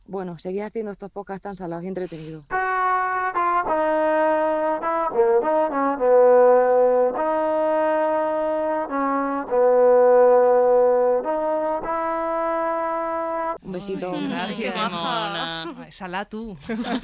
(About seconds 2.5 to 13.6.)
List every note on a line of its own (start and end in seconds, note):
2.51 3.34 F#4
3.34 3.64 F4
3.68 4.81 D#4
4.81 5.10 E4
5.13 5.41 A#3
5.41 5.70 D#4
5.70 5.98 C#4
5.98 7.14 B3
7.17 8.89 D#4
8.89 9.47 C#4
9.49 11.23 B3
11.23 11.82 D#4
11.84 13.57 E4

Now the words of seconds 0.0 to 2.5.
Bueno, seguid haciendo estos podcasts tan salados y entretenidos.